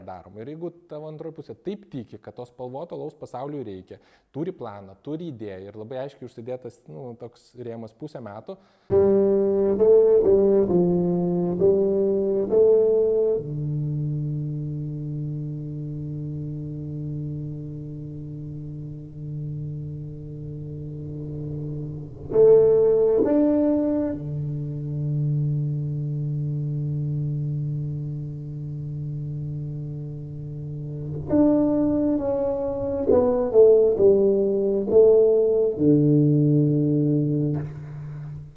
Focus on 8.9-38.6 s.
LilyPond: \new Staff \with { instrumentName = "tuba" } { \time 4/4 \tempo 4 = 67 g4 a8 g8 f4 g4 | a4 d2.~ | d1~ | d2. a4 |
d'4 d2.~ | d1~ | d4 d'4 cis'4 b8 a8 | g4 a4 d2 | }